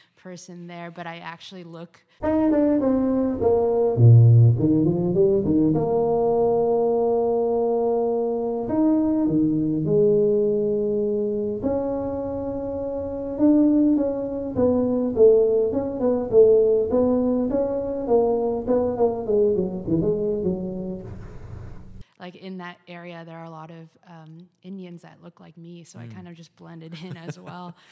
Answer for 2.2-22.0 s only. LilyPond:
\new Staff \with { instrumentName = "tuba" } { \time 4/4 \tempo 4 = 102 dis'8 d'8 c'4 ais4 ais,4 | dis8 f8 g8 dis8 ais2~ | ais2. dis'4 | dis4 gis2. |
cis'2. d'4 | cis'4 b4 a4 cis'8 b8 | a4 b4 cis'4 ais4 | b8 ais8 gis8 fis8 e16 gis8. fis4 | }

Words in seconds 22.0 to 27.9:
like in that area there are a lot of um, indians that look like me so mm. i kind of just blended in as well